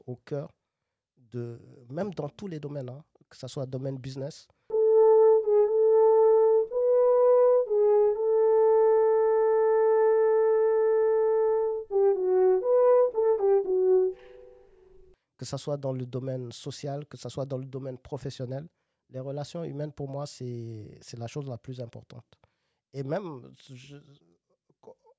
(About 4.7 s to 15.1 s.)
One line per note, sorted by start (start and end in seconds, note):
4.70 5.43 A4
5.43 5.67 G#4
5.67 6.66 A4
6.70 7.66 B4
7.66 8.15 G#4
8.15 11.87 A4
11.90 12.15 G4
12.15 12.61 F#4
12.61 13.11 B4
13.14 13.38 A4
13.38 13.63 G4
13.64 14.14 F#4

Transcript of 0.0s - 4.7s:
au cœur de, même dans tous les domaines, hein, que ce soit domaine business,